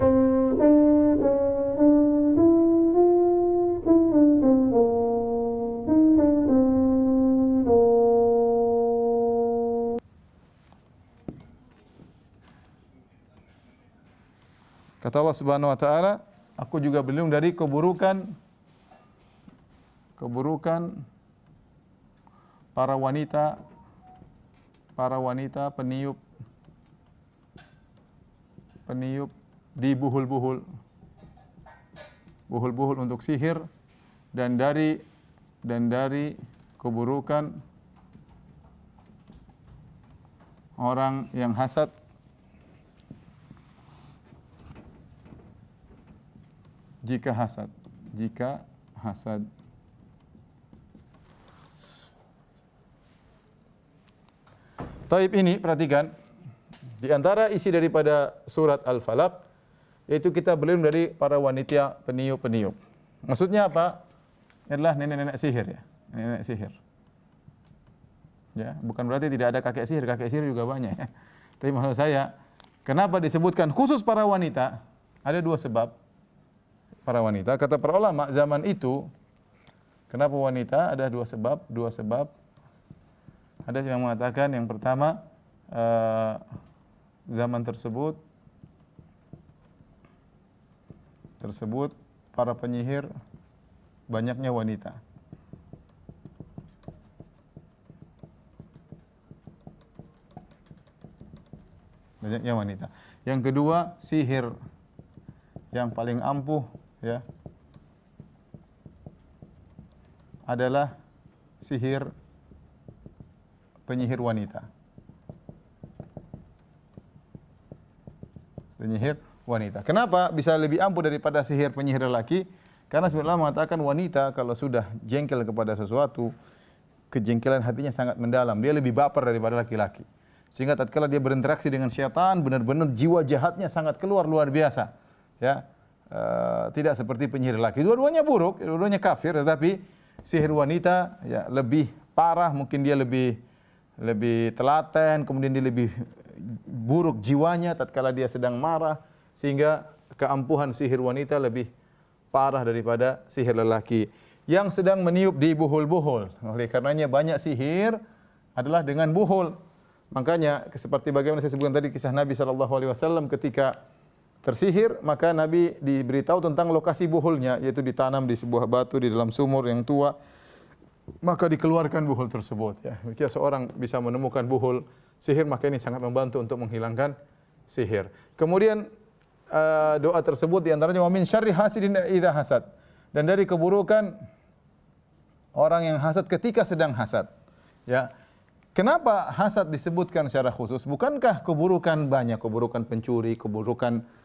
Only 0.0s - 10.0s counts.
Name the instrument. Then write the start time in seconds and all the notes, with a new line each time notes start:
tuba
0.00 C4
0.59 D4
1.21 C#4
1.77 D4
2.36 E4
2.93 F4
3.85 E4
4.11 D4
4.42 C4
4.71 A#3
5.87 D#4
6.17 D4
6.48 C4
7.66 A#3